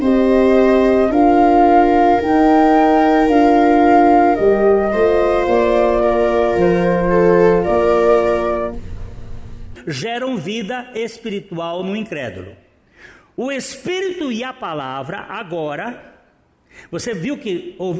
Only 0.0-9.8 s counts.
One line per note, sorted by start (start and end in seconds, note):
0.00 1.09 C4
0.00 1.10 G4
0.00 1.10 C5
0.00 1.11 D#5
1.09 2.18 D4
1.09 2.19 F4
1.09 4.92 A#4
1.09 2.20 F5
2.19 3.28 D#4
2.19 3.27 D#4
2.19 3.29 G5
3.27 4.36 D4
3.27 4.37 F4
3.27 4.35 F5
4.35 4.93 G3
4.35 4.92 G4
4.35 5.44 D#5
4.92 5.46 A3
4.92 8.74 F4
4.92 6.01 C5
5.46 6.55 A#3
5.46 6.57 D5
6.01 7.09 A#4
6.55 7.64 F3
6.55 7.63 C5
7.09 7.63 A4
7.63 8.76 A#3
7.63 8.72 A#4
7.63 8.72 D5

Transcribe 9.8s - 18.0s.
geram vida espiritual no incrédulo. O Espírito e a palavra agora você viu que houve,